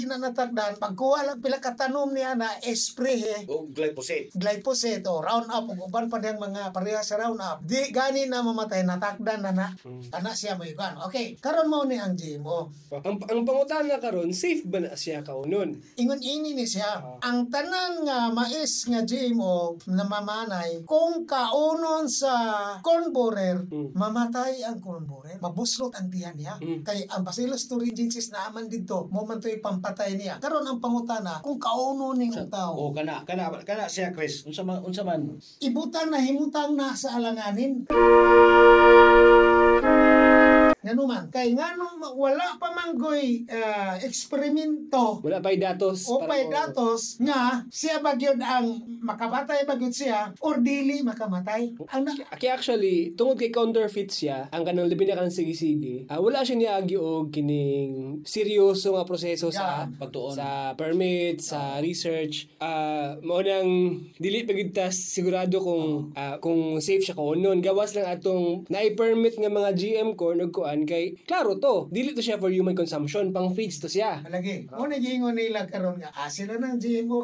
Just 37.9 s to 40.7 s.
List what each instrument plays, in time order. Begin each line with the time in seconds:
37.90 bassoon A#3, clarinet F4, oboe A#4, flute D5
39.80 bassoon C4, clarinet D#4, oboe G#4, flute D#5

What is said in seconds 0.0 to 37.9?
na natakdan, pagkuha lang pila katanom niya na espray O glyphosate. glyphosate o Roundup o uban pa niyang mga pareha sa Roundup di gani na mamatay natakdan na na ana siya mo ikan okay karon mo ni ang GMO Ang, ang pangutana karon safe ba na siya kaunon? ingon ini ni siya Ah. ang tanan nga mais nga GMO na mamanay kung kaunon sa corn borer Mm. mamatay ang corn borer mabuslot ang tiyan niya Mm. kay ang Bacillus thuringiensis na aman dito mo man to'y pampatay niya karon ang pangutana kung kaunon ning O tao kana kana kana siya Chris. Unsa man unsa man ibutang na himutang na sa alanganin